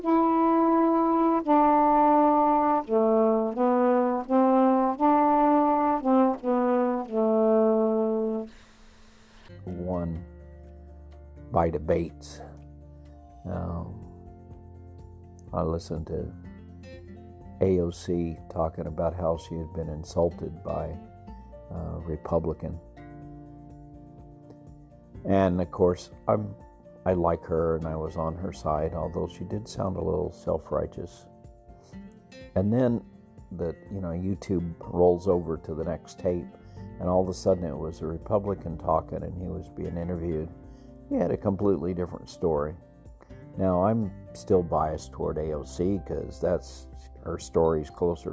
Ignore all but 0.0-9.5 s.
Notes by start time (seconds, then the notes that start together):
0.00 E4
1.42 D4
2.83 A3
3.53 B3
4.25 C4
4.95 D4
6.00 C4
6.40 B3
7.05 A3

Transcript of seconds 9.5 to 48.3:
won by debates. Um, I listened to AOC talking about how she had been insulted by a Republican. And of course, I'm I like her and I was on her side, although she did sound a little self righteous. And then the you know YouTube rolls over to the next tape, and all of a sudden it was a Republican talking, and he was being interviewed. He had a completely different story. Now I'm still biased toward AOC because that's her story's closer